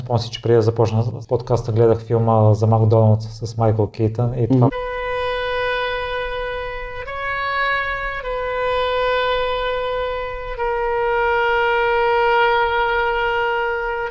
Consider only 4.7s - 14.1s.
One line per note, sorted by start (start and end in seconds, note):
4.71 7.05 B4
7.05 8.23 C#5
8.23 10.57 B4
10.57 14.10 A#4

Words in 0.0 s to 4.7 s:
Спомням си, че преди да започна с подкаста гледах филма за Макдоналдс с Майкъл Кейтън и това mm-hmm.